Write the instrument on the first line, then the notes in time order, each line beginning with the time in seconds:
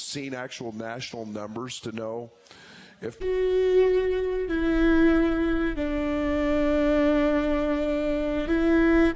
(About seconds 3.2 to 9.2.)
viola
3.21 F#4
4.48 E4
5.76 D4
8.48 E4